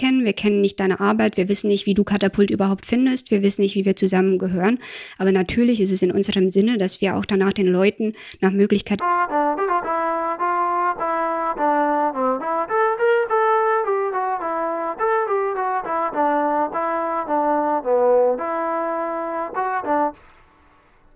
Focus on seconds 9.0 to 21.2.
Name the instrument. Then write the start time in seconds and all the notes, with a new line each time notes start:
trombone
9.00 F4
9.29 D4
9.57 G4
9.68 F4
9.83 E4
10.39 F4
10.99 E4
11.57 D4
12.13 C4
12.40 E4
12.68 A4
12.98 A#4
13.29 A4
13.84 G4
14.13 F#4
14.40 E4
14.99 A4
15.27 G4
15.55 F#4
15.84 E4
16.13 D4
16.73 E4
17.26 D4
17.83 B3
18.38 E4
19.55 F#4
19.84 D4